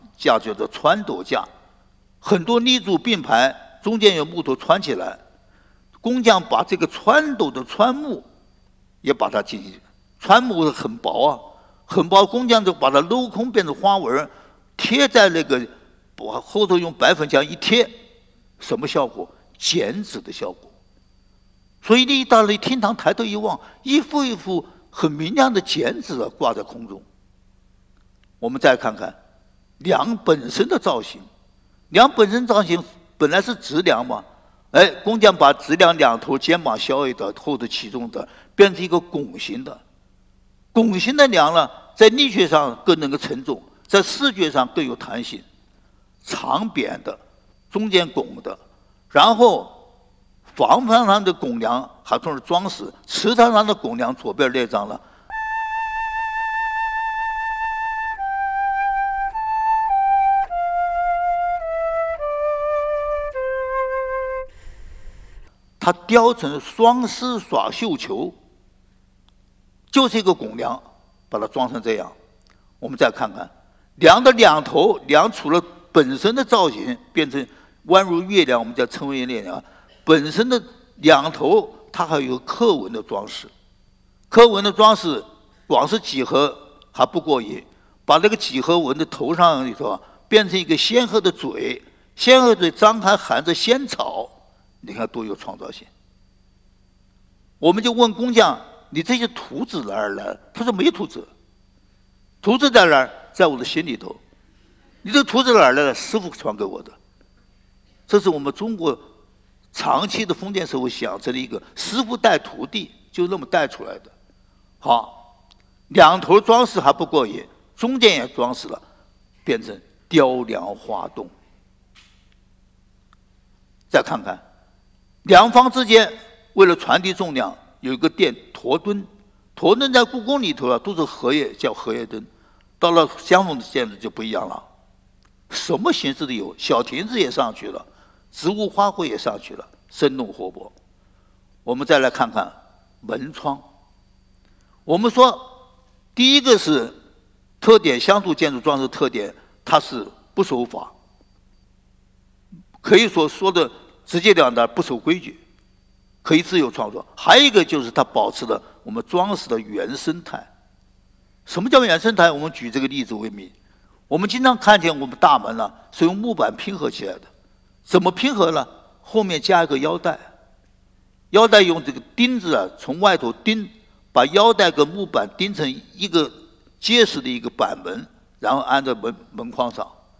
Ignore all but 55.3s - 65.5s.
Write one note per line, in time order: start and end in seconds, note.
55.30 58.16 A5
58.16 59.31 G5
59.33 59.88 A5
59.88 60.45 G5
60.49 61.59 F5
61.59 62.16 E5
62.18 63.32 D5
63.33 64.47 C5